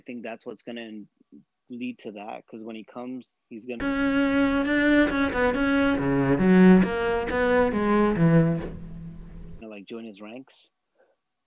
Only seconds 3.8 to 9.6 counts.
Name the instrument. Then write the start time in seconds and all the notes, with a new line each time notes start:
cello
3.80 C#4
4.65 D4
5.10 C#4
5.32 B3
5.54 C#4
5.98 C#3
6.38 F#3
6.83 A#3
7.30 B3
7.72 G#3
8.16 E3